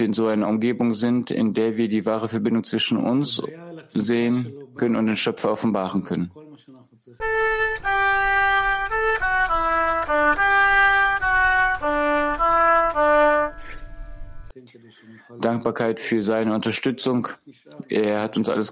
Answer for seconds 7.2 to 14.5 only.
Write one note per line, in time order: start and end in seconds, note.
7.20 7.77 A4
7.83 8.90 G4
8.90 9.18 A4
9.20 9.48 F#4
9.48 10.05 E4
10.07 10.36 D4
10.36 11.20 G4
11.20 11.77 F#4
11.81 12.37 D4
12.37 12.93 E4
12.93 13.50 D4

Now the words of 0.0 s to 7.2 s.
in so einer Umgebung sind, in der wir die wahre Verbindung zwischen uns sehen können und den Schöpfer offenbaren können.